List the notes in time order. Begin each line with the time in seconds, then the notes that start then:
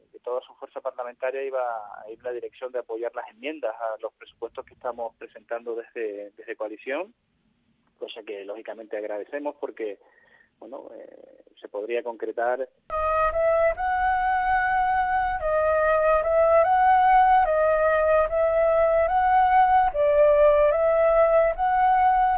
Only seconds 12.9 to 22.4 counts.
12.90 D#5
13.32 E5
13.76 F#5
15.40 D#5
16.23 E5
16.64 F#5
17.45 D#5
18.29 E5
19.07 F#5
19.93 D5
20.71 E5
21.55 F#5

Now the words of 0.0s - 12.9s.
toda su fuerza parlamentaria, iba a ir en la dirección de apoyar las enmiendas a los presupuestos que estamos presentando desde, desde coalición, cosa que lógicamente agradecemos porque bueno, eh, se podría concretar